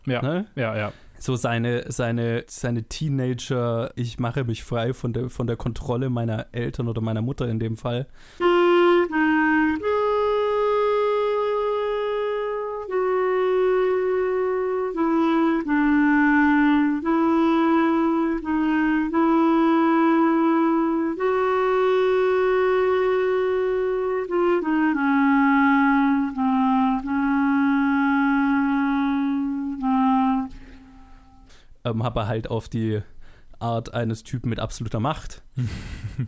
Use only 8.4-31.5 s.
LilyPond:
\new Staff \with { instrumentName = "clarinet" } { \time 4/4 \tempo 4 = 87 f'4 dis'4 gis'2~ | gis'2~ gis'8 fis'4.~ | fis'4. e'4 d'4.~ | d'8 e'2 dis'4 e'8~ |
e'2~ e'8 fis'4.~ | fis'2. f'8 dis'8 | cis'2 c'4 cis'4~ | cis'2. c'4 | }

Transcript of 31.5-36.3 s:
ähm, aber halt auf die Art eines Typen mit absoluter Macht.